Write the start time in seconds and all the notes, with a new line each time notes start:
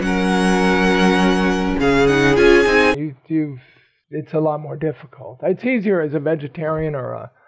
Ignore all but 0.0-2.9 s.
0.00 F#3 C#4 A#4 F#5
1.79 C#3 G#4 F5
2.07 D#4 F#5
2.35 C#4 F4 G#5
2.65 C4 D#4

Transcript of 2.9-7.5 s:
You you it's a lot more difficult. It's easier as a vegetarian or a